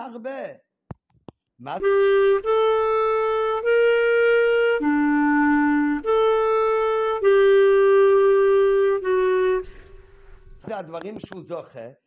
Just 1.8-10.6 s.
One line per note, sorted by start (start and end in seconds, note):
1.80 2.40 G4
2.43 3.62 A4
3.62 4.80 A#4
4.80 6.00 D4
6.03 7.21 A4
7.21 9.01 G4
9.01 9.61 F#4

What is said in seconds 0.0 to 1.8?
הרבה. מה